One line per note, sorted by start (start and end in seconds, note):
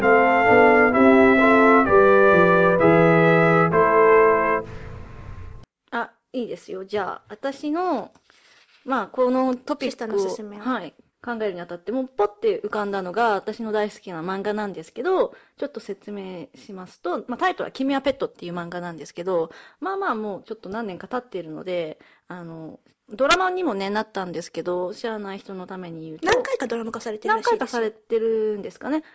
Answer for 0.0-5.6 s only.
0.00 0.48 A3
0.00 0.44 C4
0.00 0.92 A4
0.00 0.93 F5
0.44 0.94 B3
0.44 0.91 D4
0.91 1.87 C4
0.91 1.37 E4
0.91 1.38 G4
0.91 1.85 E5
1.39 1.85 F4
1.39 1.85 A4
1.85 2.32 G3
1.85 2.77 G4
1.85 3.70 B4
1.85 2.77 D5
2.32 2.78 F3
2.79 3.71 E3
2.79 3.71 G#4
2.79 3.71 E5
3.70 4.63 A3
3.70 4.63 E4
3.70 4.62 A4
3.70 4.64 C5